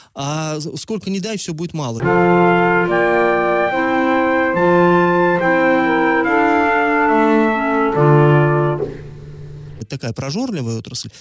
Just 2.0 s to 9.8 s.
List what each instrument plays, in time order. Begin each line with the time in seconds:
2.00 double bass F3, clarinet F4, saxophone A4, trumpet F5
2.86 double bass A#3, saxophone D5, trumpet G5
3.70 double bass C4, clarinet E4, saxophone C5
4.54 double bass F3, clarinet F4, trumpet A5
5.40 double bass C4, clarinet E4, trumpet G5
5.84 saxophone A#4
6.24 double bass D4, saxophone A4, trumpet F5
6.67 clarinet D4
7.08 double bass A3, trumpet E5
7.53 clarinet C#4
7.95 double bass D3, clarinet F4, trumpet D5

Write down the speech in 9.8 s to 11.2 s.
Это такая прожорливая отрасль.